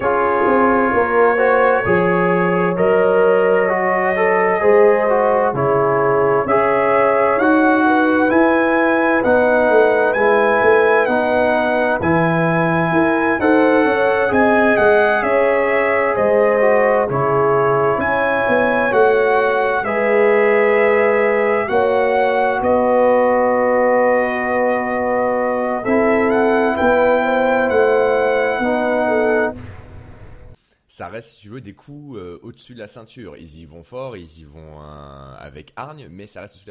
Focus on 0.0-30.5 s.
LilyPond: <<
  \new Staff \with { instrumentName = "trumpet" } { \time 4/4 \tempo 4 = 65 cis''2. dis''4~ | dis''2 cis''4 e''4 | fis''4 gis''4 fis''4 gis''4 | fis''4 gis''4. fis''4 gis''8 |
fis''8 e''4 dis''4 cis''4 gis''8~ | gis''8 fis''4 e''2 fis''8~ | fis''8 dis''2.~ dis''8 | e''8 fis''8 g''4 fis''2 | }
  \new Staff \with { instrumentName = "horn" } { \time 4/4 gis'4 ais'8 c''8 cis''2~ | cis''4 c''4 gis'4 cis''4~ | cis''8 b'2.~ b'8~ | b'2 ais'8 c''8 cis''8 dis''8~ |
dis''8 cis''4 c''4 gis'4 cis''8~ | cis''4. b'2 cis''8~ | cis''8 b'2.~ b'8 | a'4 b'8 c''4. b'8 a'8 | }
  \new Staff \with { instrumentName = "trombone" } { \time 4/4 f'4. fis'8 gis'4 ais'4 | fis'8 a'8 gis'8 fis'8 e'4 gis'4 | fis'4 e'4 dis'4 e'4 | dis'4 e'4. a'4 gis'8~ |
gis'2 fis'8 e'4.~ | e'8 fis'4 gis'2 fis'8~ | fis'1 | e'2. dis'4 | }
  \new Staff \with { instrumentName = "tuba" } { \time 4/4 cis'8 c'8 ais4 f4 fis4~ | fis4 gis4 cis4 cis'4 | dis'4 e'4 b8 a8 gis8 a8 | b4 e4 e'8 dis'8 cis'8 c'8 |
gis8 cis'4 gis4 cis4 cis'8 | b8 a4 gis2 ais8~ | ais8 b2.~ b8 | c'4 b4 a4 b4 | }
>>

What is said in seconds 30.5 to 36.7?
ça reste, si tu veux, des coups euh, au-dessus de la ceinture. Ils y vont fort, ils y vont euh, avec hargne, mais ça reste au-dessus de